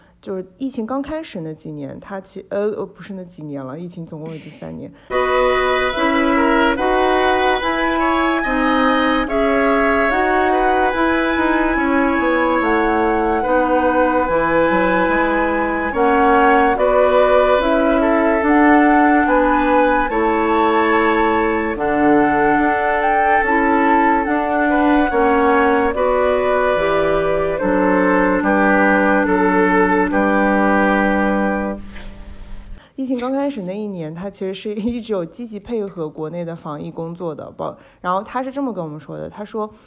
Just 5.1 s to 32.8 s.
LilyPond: <<
  \new Staff \with { instrumentName = "flute" } { \time 4/4 \tempo 4 = 72 dis''4 e''4 fis''4 gis''4~ | gis''4 e''4 fis''4 gis''4~ | gis''4 fis''2 gis''4~ | gis''4 fis''4 d''4 e''4 |
fis''4 gis''4 a''2 | fis''4. g''8 a''4 fis''4~ | fis''4 d''2 c''4 | b'4 a'4 b'2 | }
  \new Staff \with { instrumentName = "oboe" } { \time 4/4 b'4. ais'8 b'4. cis''8 | dis''4 cis''4. b'4. | cis''2 b'2~ | b'4 cis''4 b'4. a'8~ |
a'4 b'4 cis''2 | a'2.~ a'8 b'8 | cis''4 b'2 a'4 | g'4 a'4 g'2 | }
  \new Staff \with { instrumentName = "clarinet" } { \time 4/4 fis'4 e'4 fis'4 e'4 | dis'4 gis'4 fis'4 e'4~ | e'2 dis'4 e'4~ | e'4 cis'4 fis'4 e'4 |
d'2 e'2 | d'2 e'4 d'4 | cis'4 fis'4 g'4 d'4~ | d'1 | }
  \new Staff \with { instrumentName = "bassoon" } { \time 4/4 b4 cis'4 dis'4 e'4 | c'4 cis'4 dis'4 e'8 dis'8 | cis'8 b8 a4 b4 e8 fis8 | gis4 ais4 b4 cis'4 |
d'4 b4 a2 | d4 d'4 cis'4 d'4 | ais4 b4 e4 fis4 | g4 fis4 g2 | }
>>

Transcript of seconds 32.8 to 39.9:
疫情刚开始那一年，他其实是一直有积极配合国内的防疫工作的，包然后他是这么跟我们说的，他说